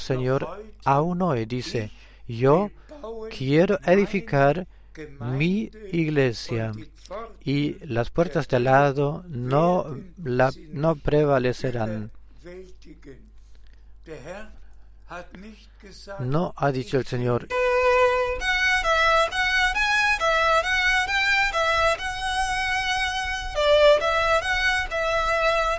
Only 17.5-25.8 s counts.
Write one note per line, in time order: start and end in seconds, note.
17.50 18.39 B4
18.40 18.83 F#5
18.83 19.28 E5
19.31 19.74 F#5
19.74 20.19 G#5
20.19 20.63 E5
20.63 21.07 F#5
21.07 21.52 G5
21.52 21.97 E5
21.98 23.55 F#5
23.55 23.99 D5
24.00 24.41 E5
24.41 24.86 F#5
24.90 25.78 E5